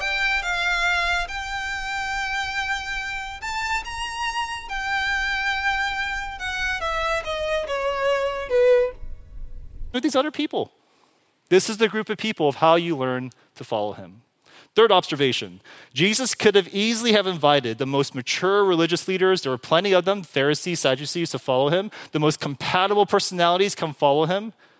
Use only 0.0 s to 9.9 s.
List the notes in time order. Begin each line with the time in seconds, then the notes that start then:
0.00 G5
0.42 F5
1.27 G5
3.41 A5
3.84 A#5
4.68 G5
6.38 F#5
6.80 E5
7.24 D#5
7.67 C#5
8.49 B4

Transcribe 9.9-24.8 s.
with these other people. This is the group of people of how you learn to follow him. Third observation Jesus could have easily have invited the most mature religious leaders, there were plenty of them, Pharisees, Sadducees, to follow him. The most compatible personalities come follow him,